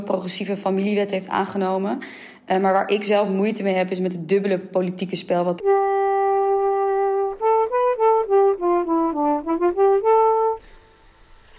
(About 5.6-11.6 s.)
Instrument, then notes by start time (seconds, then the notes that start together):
saxophone
5.60 G4
7.39 A4
7.69 B4
7.96 A4
8.26 G4
8.57 F4
8.84 E4
9.12 D4
9.43 E4
9.57 F4
9.73 G4
10.01 A4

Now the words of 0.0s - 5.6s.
progressieve familiewet heeft aangenomen. Uh, maar waar ik zelf moeite mee heb, is met het dubbele politieke spel wat